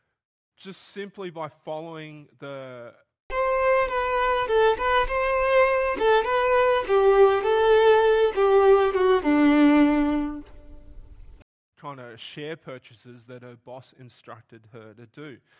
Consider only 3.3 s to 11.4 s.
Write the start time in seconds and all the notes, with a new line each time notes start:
3.30 C5
3.88 B4
4.47 A4
4.77 B4
5.07 C5
5.98 A4
6.24 B4
6.88 G4
7.43 A4
8.35 G4
8.94 F#4
9.22 D4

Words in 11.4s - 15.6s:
kind of share purchases that her boss instructed her to do.